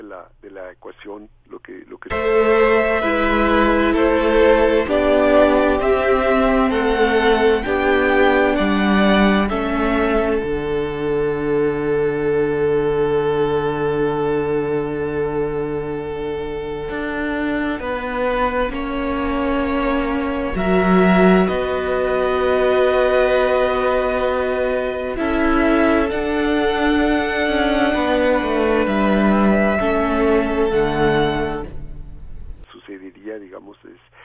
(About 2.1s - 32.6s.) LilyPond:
<<
  \new Staff \with { instrumentName = "violin" } { \time 4/4 \tempo 4 = 65 e''2 c''4 d''4 | e''4 fis''4 g''4 fis''4 | e''4 fis''2.~ | fis''1~ |
fis''1 | e''4 dis''2.~ | dis''4 e''4 fis''2~ | fis''4 e''2 fis''4 | }
  \new Staff \with { instrumentName = "violin" } { \time 4/4 c''4 b'4 a'4 g'4~ | g'4 a'4 g'4 d''4 | a'1~ | a'1~ |
a'4 b'4 cis''2 | ais'4 b'2.~ | b'4 a'2. | b'2 a'2 | }
  \new Staff \with { instrumentName = "viola" } { \time 4/4 a'4 e'2 d'4 | c'2 d'2 | cis'4 d'2.~ | d'1~ |
d'2 cis'2 | fis'1~ | fis'4 e'4 d'2~ | d'2 cis'4 a4 | }
  \new Staff \with { instrumentName = "cello" } { \time 4/4 a4 gis4 a4 b4 | c'4 a4 b4 g4 | a4 d2.~ | d1 |
d'4 b4 ais2 | fis4 b2.~ | b4 cis'4 d'4. cis'8 | b8 a8 g4 a4 d4 | }
>>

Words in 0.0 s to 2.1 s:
la de la ecuación, lo que lo que